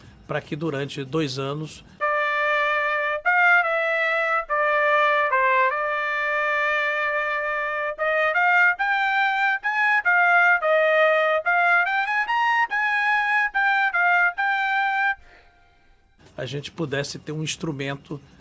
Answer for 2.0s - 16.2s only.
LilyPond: \new Staff \with { instrumentName = "trumpet" } { \time 4/4 \tempo 4 = 146 d''2. f''4 | e''2 d''2 | c''4 d''2.~ | d''2~ d''8 dis''4 f''8~ |
f''8 g''2 gis''4 f''8~ | f''4 dis''2 f''4 | g''8 gis''8 ais''4 gis''2 | g''4 f''4 g''2 | }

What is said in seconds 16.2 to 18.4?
a gente pudesse ter um instrumento